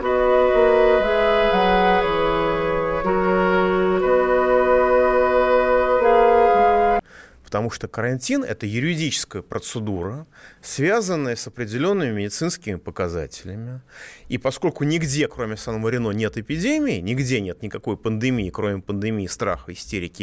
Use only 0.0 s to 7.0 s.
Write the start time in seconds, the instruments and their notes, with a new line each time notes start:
0.00 bassoon B3, clarinet F#4, oboe B4, flute D#5
0.53 bassoon A#3
0.99 bassoon G#3, clarinet G#4, flute E5
1.51 bassoon F#3, flute F#5
2.00 bassoon E3, flute C#5
3.02 bassoon F#3, clarinet F#4, oboe A#4
4.00 bassoon B3, oboe B4, flute D#5
5.98 bassoon A#3, clarinet G#4, flute F5
6.53 bassoon G#3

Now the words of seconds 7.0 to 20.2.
Потому что карантин– это юридическая процедура, связанная с определенными медицинскими показателями. И поскольку нигде, кроме Сан-Марино, нет эпидемии, нигде нет никакой пандемии, кроме пандемии страха, истерики